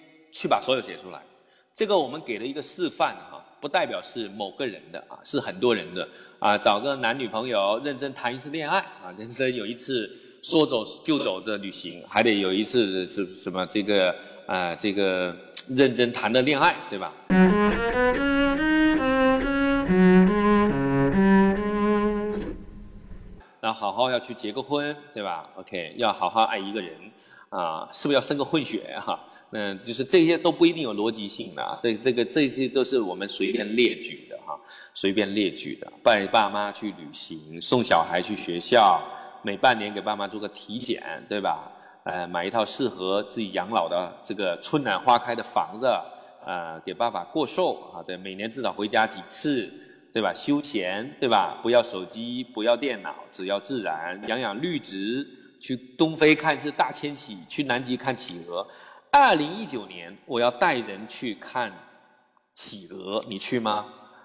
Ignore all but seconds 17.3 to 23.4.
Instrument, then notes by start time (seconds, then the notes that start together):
cello
17.30 F#3
17.49 G#3
17.75 A#3
17.93 B3
18.17 C#4
18.57 D#4
18.98 C4
19.42 C#4
19.88 F#3
20.27 G#3
20.69 C#3
21.13 G3
21.55 G#3